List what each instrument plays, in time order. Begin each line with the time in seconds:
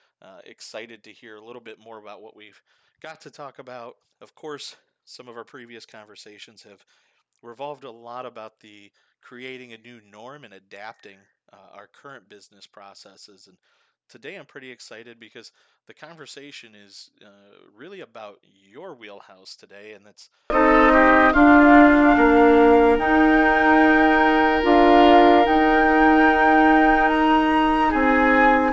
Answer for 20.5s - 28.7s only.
20.50 bassoon C4, clarinet D#4, oboe A4, flute D#5
20.92 oboe G4
21.32 bassoon D4, clarinet D4, oboe F4, flute F5
22.17 bassoon A#3, oboe A#4
22.97 bassoon D#4, clarinet D#4, flute G5
24.62 bassoon D4, clarinet F4, flute F5
25.43 clarinet D#4, bassoon D#4, flute G5
27.08 flute A#5
27.89 bassoon C4, oboe G#4, flute G#5